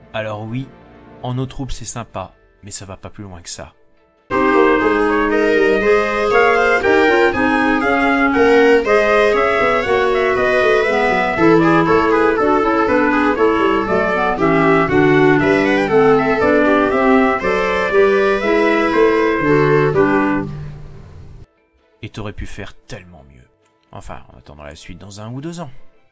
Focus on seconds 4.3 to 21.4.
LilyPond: <<
  \new Staff \with { instrumentName = "trumpet" } { \time 4/4 \tempo 4 = 119 c''4. cis''8 dis''2 | f''4 g''4 gis''4 f''4 | fis''4 dis''4 e''4 fis''8 e''8 | dis''4 e''4. d''8 cis''8 b'8 |
a'4 b'4 cis''4 d''4 | e''4 fis''4 e''8 fis''16 g''16 fis''8 e''8 | d''4 e''4 d''2 | e''4 c''2 b'4 | }
  \new Staff \with { instrumentName = "viola" } { \time 4/4 g'4 gis'4 ais'4 c''4 | cis''8 c''8 ais'4 gis'2 | ais'4 c''4 cis''2 | b'2 a'8 gis'8 a'8 gis'8 |
a'4. gis'8 a'2 | g'4 fis'4 b'4 a'4~ | a'8 g'4. c''4 b'4~ | b'2 a'4 g'4 | }
  \new Staff \with { instrumentName = "clarinet" } { \time 4/4 dis'2. gis'4~ | gis'4 g'8 f'8 dis'4 cis'4~ | cis'4 gis'2 fis'4~ | fis'4 b4 e'2 |
fis'8 e'8 d'4 e'4 a8 b8 | cis'4 d'2 c'4 | d'4 c'4 a'4 g'4 | e'2 fis'4 d'4 | }
  \new Staff \with { instrumentName = "tuba" } { \time 4/4 c'8 ais8 gis4. g8 gis4 | ais4 dis'8 cis'8 c'4 cis'4 | ais4 gis4 cis'8 b8 ais4 | b8 a8 gis8 fis8 e4 a4 |
d'8 cis'8 b4 a8 g8 fis4 | e4 d4 g4 a4 | b4 c'4 fis4 g4 | gis4 a4 d4 g4 | }
>>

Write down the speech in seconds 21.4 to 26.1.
Et t'aurais pu faire tellement mieux. Enfin, en attendant la suite dans un ou deux ans.